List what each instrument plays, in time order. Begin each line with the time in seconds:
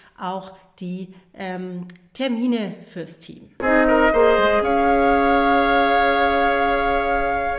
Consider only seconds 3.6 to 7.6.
3.60 bassoon C4, clarinet D#4, oboe G#4, flute D#5
3.87 oboe A#4
4.12 bassoon A#3, clarinet G#4, oboe C5
4.37 bassoon G#3
4.61 bassoon C#4, oboe C#5, flute F5